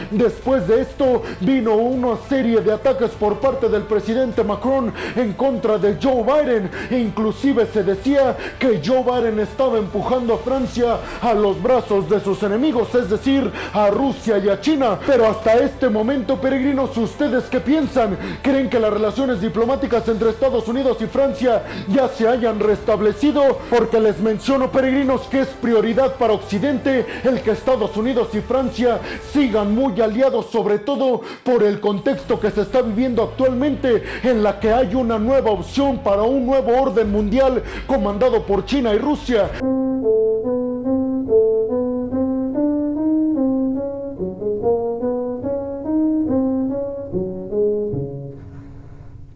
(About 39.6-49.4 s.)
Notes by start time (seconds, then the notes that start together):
39.60 C4
40.02 A3
40.43 B3
40.84 C4
41.28 A3
41.69 B3
42.11 C4
42.54 D4
42.95 D#4
43.34 C4
43.74 C#4
44.19 F#3
44.39 G#3
44.62 A#3
45.00 B3
45.42 C#4
45.84 D#4
46.28 C4
46.69 C#4
47.12 F#3
47.50 G#3
47.92 C#3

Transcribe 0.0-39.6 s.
Después de esto, vino una serie de ataques por parte del presidente Macron en contra de Joe Biden. E inclusive se decía que Joe Biden estaba empujando a Francia a los brazos de sus enemigos, es decir, a Rusia y a China. Pero hasta este momento, peregrinos, ¿ustedes qué piensan? ¿Creen que las relaciones diplomáticas entre Estados Unidos y Francia ya se hayan restablecido? Porque les menciono, peregrinos, que es prioridad para Occidente el que Estados Unidos y Francia sigan muy aliados, sobre todo por el contexto que se está viviendo actualmente, en la que hay una nueva opción para un nuevo orden mundial comandado por China y Rusia,